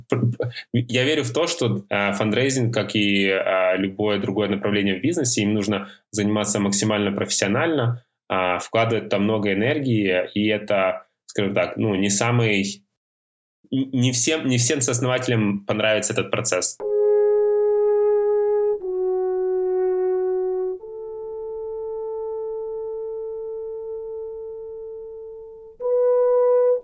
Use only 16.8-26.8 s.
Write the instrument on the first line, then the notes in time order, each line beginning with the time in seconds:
horn
16.80 G#4
18.80 F#4
20.79 A4
25.80 B4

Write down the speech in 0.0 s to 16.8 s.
Я верю в то, что а, фандрейзинг, как и а, любое другое направление в бизнесе, им нужно заниматься максимально профессионально, а, вкладывать там много энергии, и это, скажем так, ну, не самый не всем, не всем сооснователям понравится этот процесс.